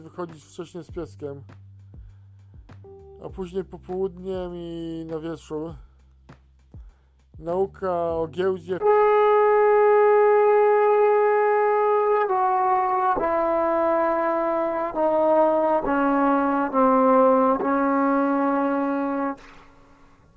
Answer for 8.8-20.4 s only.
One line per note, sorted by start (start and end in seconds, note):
8.80 12.28 G#4
12.28 13.16 F#4
13.18 14.94 E4
14.94 15.82 D#4
15.85 16.71 C#4
16.71 17.59 C4
17.60 19.37 C#4